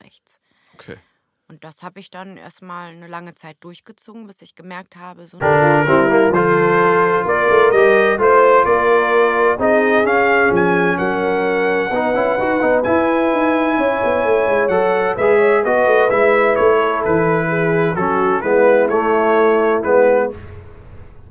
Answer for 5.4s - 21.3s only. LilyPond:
<<
  \new Staff \with { instrumentName = "trumpet" } { \time 4/4 \tempo 4 = 129 ais'2 c''2 | d''4 dis''4 c''4 d''4~ | d''4 dis''4 f''4 gis''4 | fis''1 |
gis''1 | fis''4 e''4 dis''4 e''4 | cis''4 b'2 a'4 | b'4 cis''2 b'4 | }
  \new Staff \with { instrumentName = "horn" } { \time 4/4 g'8 f'8 e'4 a'2 | ais'2 c''4 ais'4~ | ais'4 gis'2. | ais'2 b'2~ |
b'2 cis''2~ | cis''4 b'8 cis''8 b'2~ | b'8 a'4. gis'4 fis'4 | e'1 | }
  \new Staff \with { instrumentName = "trombone" } { \time 4/4 d'4 c'8 ais8 f'2~ | f'4 g'4 f'2~ | f'4 dis'4 cis'2~ | cis'2 dis'8 e'8 fis'8 dis'8 |
e'1 | a'4 gis'4 fis'4 e'4~ | e'2. cis'4 | b4 a2 b4 | }
  \new Staff \with { instrumentName = "tuba" } { \time 4/4 d4 g4 f2 | ais8 a8 g4 a4 ais4~ | ais4 c'4 cis'4 f4 | fis2 b8 cis'8 dis'8 b8 |
e'4 dis'4 cis'8 b8 a8 gis8 | fis4 gis4 b8 a8 gis4 | a4 e2 fis4 | gis4 a2 gis4 | }
>>